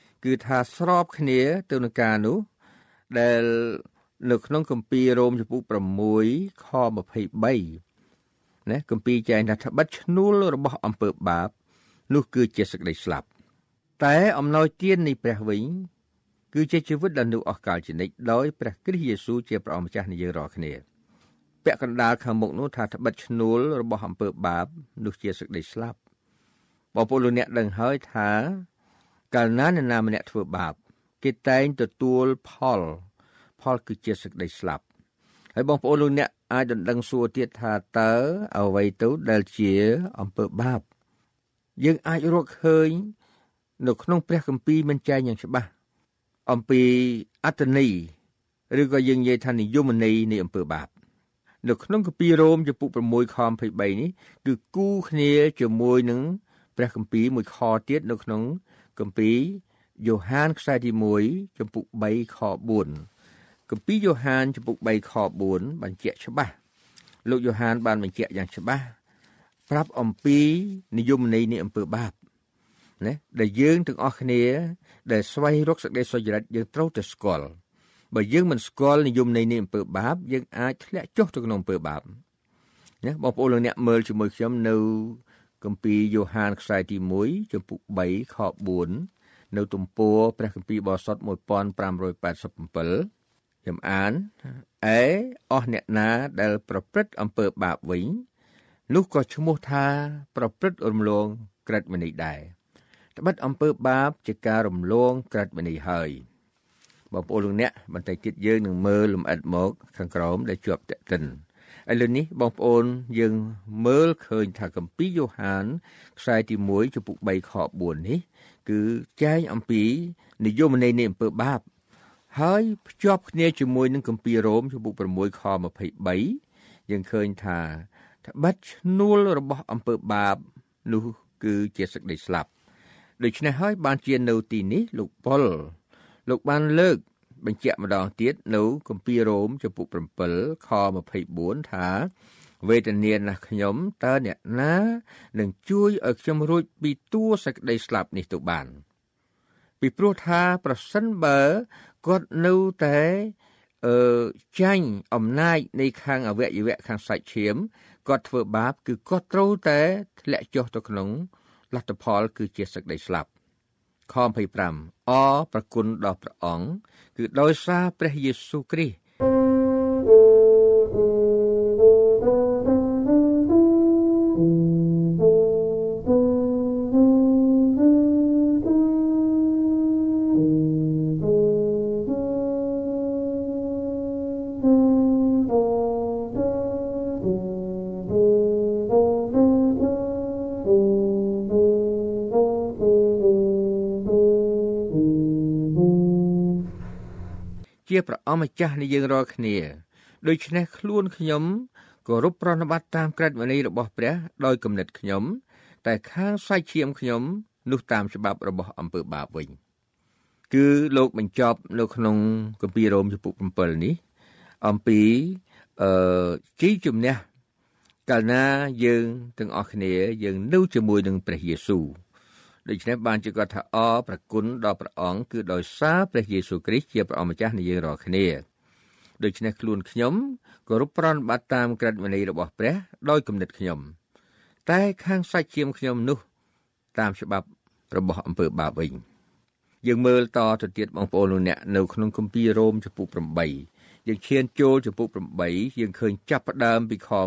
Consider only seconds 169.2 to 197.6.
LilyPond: \new Staff \with { instrumentName = "tuba" } { \time 4/4 \tempo 4 = 70 c'4 a4 gis4 a8 b8 | c'8 d'8 e'4 e4 a4 | b4 c'4 d'4 dis'4~ | dis'4 dis4 gis4 cis'4~ |
cis'2 c'4 ais4 | cis'4 fis4 gis4 ais8 c'8 | cis'4 g4 gis4 ais8 gis8 | g4 gis4 dis4 f4 | }